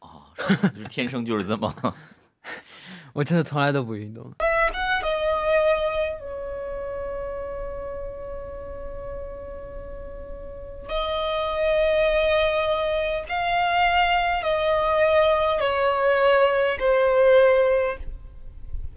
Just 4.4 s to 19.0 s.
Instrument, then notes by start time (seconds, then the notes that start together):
violin
4.40 E5
4.73 F#5
5.02 D#5
6.20 C#5
10.89 D#5
13.28 F5
14.43 D#5
15.60 C#5
16.79 C5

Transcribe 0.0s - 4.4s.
啊， 就是天生就是这么。我真的从来都不运动。